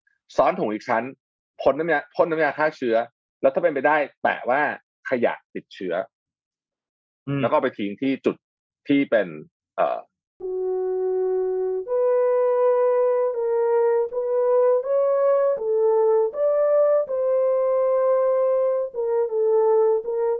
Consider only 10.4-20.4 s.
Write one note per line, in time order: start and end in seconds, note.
10.40 11.86 F#4
11.86 13.34 B4
13.34 14.08 A#4
14.11 14.83 B4
14.83 15.57 C#5
15.58 16.32 A4
16.33 17.07 D5
17.07 18.93 C5
18.94 19.28 A#4
19.28 20.02 A4
20.04 20.39 A#4